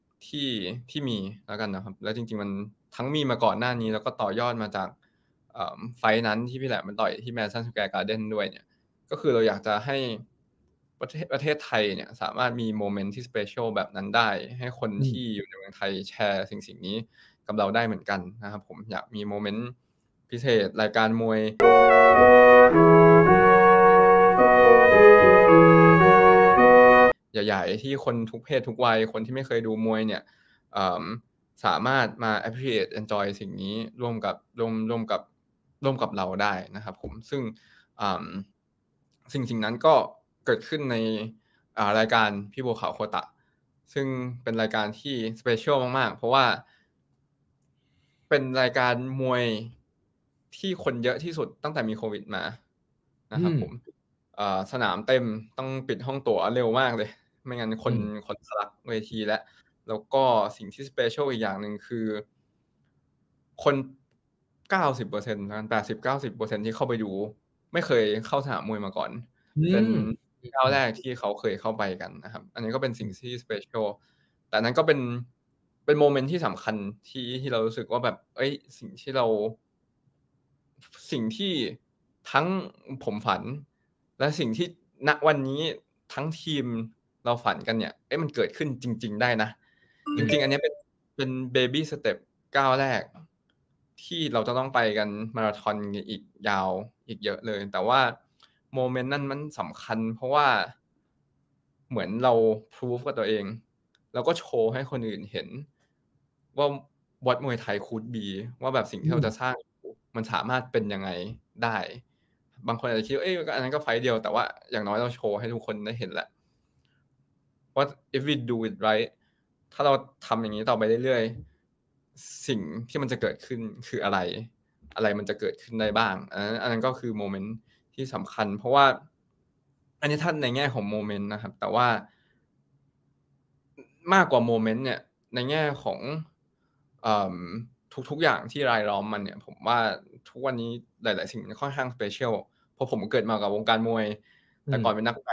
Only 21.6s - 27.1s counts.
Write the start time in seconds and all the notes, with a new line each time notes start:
21.60 A#3 F#4 C#5 F#5
21.89 E5
22.14 B3 B4 D#5
22.70 E3 E4 G#4 C#5
23.25 F#3 F#4 A#4
24.37 B3 B4 D#5
24.63 A#3
24.90 G#3 G#4
25.21 F#3
25.47 E3 C#5
25.99 F#3 F#4 A#4
26.56 B3 B4 D#5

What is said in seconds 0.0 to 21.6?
ที่ที่มีแล้วกันนะครับ แล้วจริง ๆ มันทั้งมีมาก่อนหน้านี้ แล้วก็ต่อยอดมาจาก fight นั้นที่พี่แหลมมันต่อยที่ Madison Square Garden ด้วยเนี่ย ก็คือเราอยากจะให้ ประเทศประเทศไทยเนี่ยสามารถมีโมเมนต์ที่ special แบบนั้นได้ ให้คนที่อยู่ในเมืองไทยแชร์สิ่งสิ่งนี้ กับเราได้เหมือนกันนะครับผมอยากมีโมเมนต์พิเศษรายการมวย